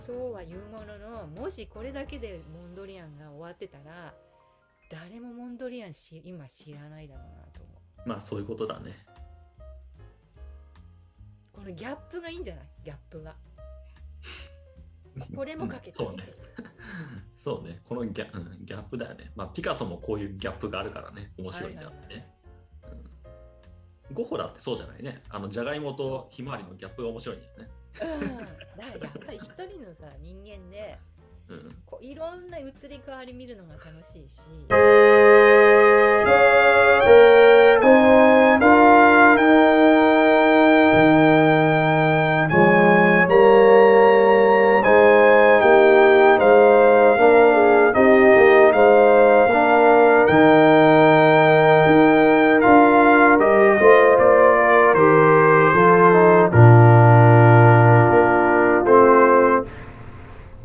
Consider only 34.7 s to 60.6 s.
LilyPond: <<
  \new Staff \with { instrumentName = "trumpet" } { \time 4/4 \tempo 4 = 77 dis''2 f''4 g''4 | gis''4 f''4 g''2~ | g''2 gis''4 ais''4~ | ais''4 gis''4 g''4 f''4~ |
f''4 dis''4 f''2 | g''2. f''4 | dis''4 d''4 c''2 | ais'2. c''4 | }
  \new Staff \with { instrumentName = "horn" } { \time 4/4 c''2 cis''2 | c''4 ais'2.~ | ais'2 cis''2~ | cis''4 c''4 g'4 c''4 |
ais'8 gis'8 g'4 c''4 ais'4~ | ais'1~ | ais'8 c''4 ais'4. a'4 | f'1 | }
  \new Staff \with { instrumentName = "trombone" } { \time 4/4 gis'2. ais'4 | dis'4 f'4 dis'2~ | dis'2 gis4 ais4~ | ais4 dis'2. |
d'4 dis'2 d'4 | dis'2. f'4 | g'8 f'4. g'4 f'8 dis'8 | d'2. c'4 | }
  \new Staff \with { instrumentName = "tuba" } { \time 4/4 gis2 cis'4 ais4 | c'4 d'4 dis'2 | dis2 f4 g4~ | g4 gis4 ais4 gis4 |
ais4 c'8 ais8 gis4 ais4 | dis2 dis'4 d'4 | g8 a8 ais4 dis4 f4 | ais,2 ais4 a4 | }
>>